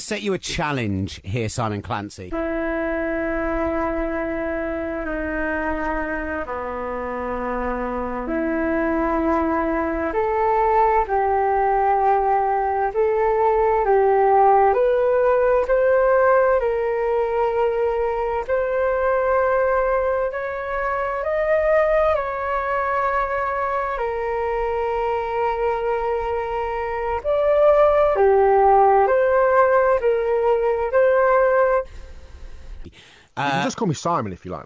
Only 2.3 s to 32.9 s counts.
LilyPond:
\new Staff \with { instrumentName = "flute" } { \time 4/4 \tempo 4 = 65 e'2. dis'4~ | dis'8 b2 e'4.~ | e'8 a'4 g'2 a'8~ | a'8 g'4 b'4 c''4 ais'8~ |
ais'4. c''2 cis''8~ | cis''8 dis''4 cis''2 ais'8~ | ais'2. d''4 | g'4 c''4 ais'4 c''4 | }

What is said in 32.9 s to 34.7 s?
you can Uh, just call me Simon if you like.